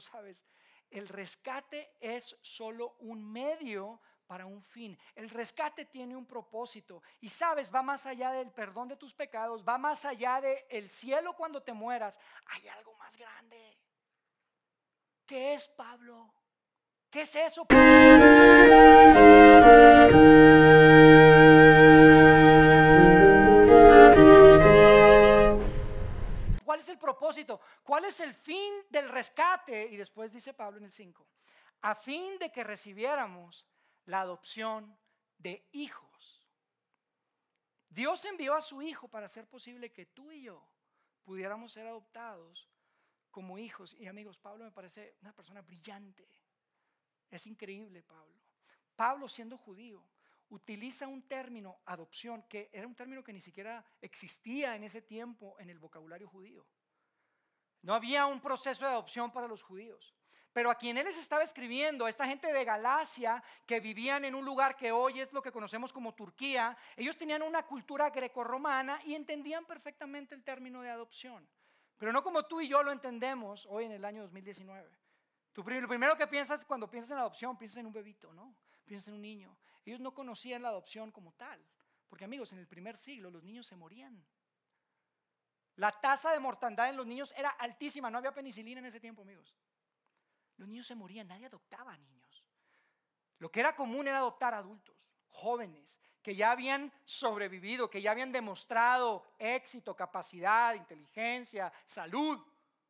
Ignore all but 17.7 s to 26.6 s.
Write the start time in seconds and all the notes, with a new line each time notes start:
17.70 C4 D#4 C5 G#5
18.17 D4 F4 A#4
18.65 D#4 G5
19.13 G#3 C5 F5
19.61 A#3 D4 A#4
20.10 D#3 D#4 G5
22.95 F3
23.19 G3
23.44 G#3
23.67 A#3 G#4 F5
23.89 D4
24.14 D#3 D#4 G4 D#5
24.60 G#3 G#4 C5